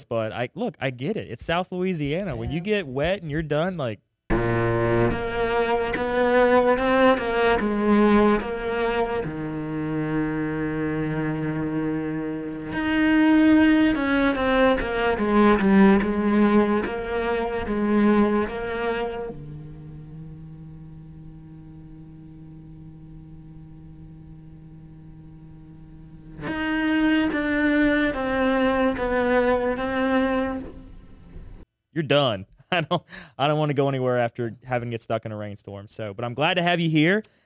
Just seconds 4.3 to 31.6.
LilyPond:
\new Staff \with { instrumentName = "cello" } { \time 4/4 \tempo 4 = 73 ais,4 ais4 b4 c'8 ais8 | gis4 ais4 dis2~ | dis2~ dis16 dis'4. cis'16~ | cis'16 c'8 ais8 gis8 g8 gis4 ais8.~ |
ais16 gis4 ais4 dis4.~ dis16~ | dis1~ | dis2. dis'4 | d'4 c'4 b4 c'4 | }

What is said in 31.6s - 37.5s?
you're done. I don't I don't want to go anywhere after having to get stuck in a rainstorm. So, but I'm glad to have you here.